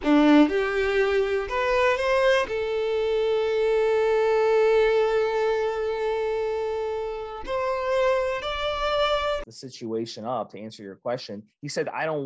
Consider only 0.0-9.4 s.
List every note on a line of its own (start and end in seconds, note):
0.03 0.48 D4
0.48 1.48 G4
1.49 1.97 B4
1.97 2.46 C5
2.47 7.43 A4
7.45 8.42 C5
8.42 9.41 D5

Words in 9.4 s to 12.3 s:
the situation up to answer your question. He said, "I don't